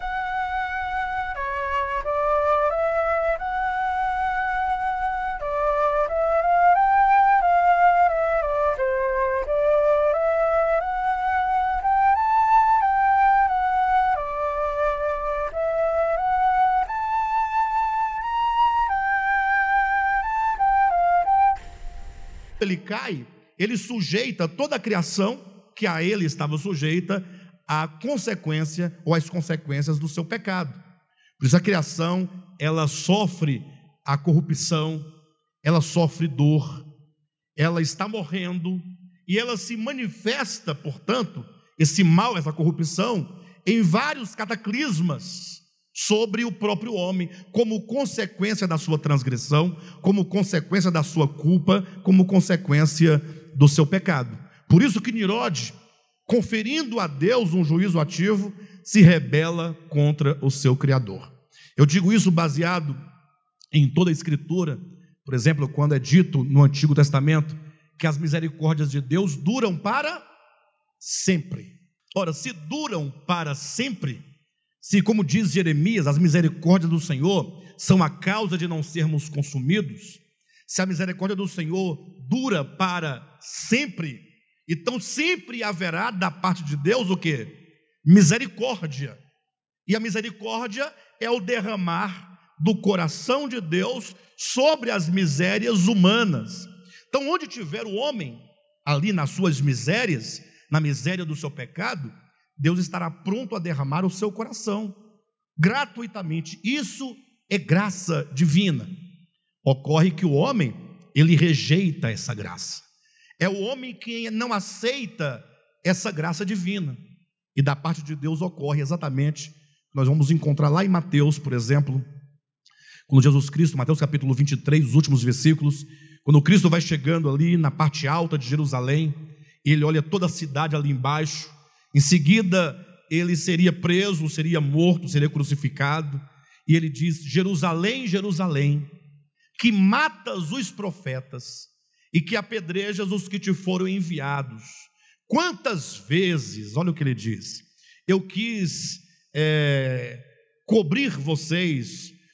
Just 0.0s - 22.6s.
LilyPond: \new Staff \with { instrumentName = "flute" } { \time 4/4 \tempo 4 = 89 fis''2 cis''4 d''4 | e''4 fis''2. | d''4 e''8 f''8 g''4 f''4 | e''8 d''8 c''4 d''4 e''4 |
fis''4. g''8 a''4 g''4 | fis''4 d''2 e''4 | fis''4 a''2 ais''4 | g''2 a''8 g''8 f''8 g''8 | }